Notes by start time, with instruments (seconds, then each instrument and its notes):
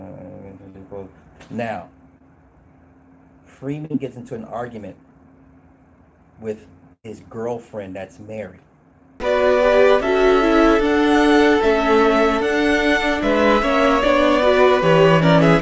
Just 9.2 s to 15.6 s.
9.20 cello B3, viola F#4, violin B4 D5
9.61 viola G4
10.00 cello C#4, viola F#4, violin A4 E5
10.42 viola E4
10.79 cello D4, viola D4, violin F#5
11.62 cello A3, viola C#4, violin E5
12.40 cello D4, viola D4, violin F#5
13.22 cello G#3, violin B4 E5
13.61 cello A#3, viola C#4, violin C#5
14.01 cello B3, viola D4, violin D5
14.42 viola F#4, violin B4
14.80 cello E3, viola G4, violin C#5
15.19 viola C#4, violin A#4 D5
15.40 violin G#4 E5